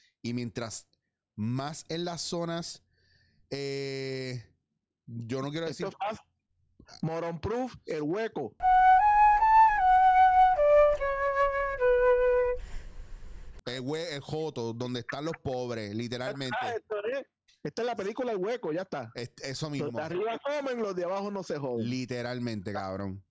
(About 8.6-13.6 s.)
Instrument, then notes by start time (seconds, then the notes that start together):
flute
8.60 F#5
8.99 G#5
9.39 A5
9.68 G#5
9.78 F#5
10.56 D5
10.99 C#5
11.78 B4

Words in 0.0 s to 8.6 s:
Y mientras más en las zonas, eh, yo no quiero decir. Moron Proof, el hueco.